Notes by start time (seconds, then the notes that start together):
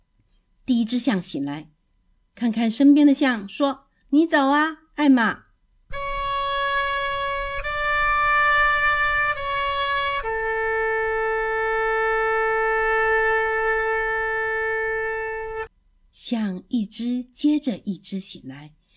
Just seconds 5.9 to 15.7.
5.92 C#5
7.63 D5
9.35 C#5
10.23 A4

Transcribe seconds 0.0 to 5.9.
第一只象醒来，看看身边的象，说：“你早啊，艾玛。”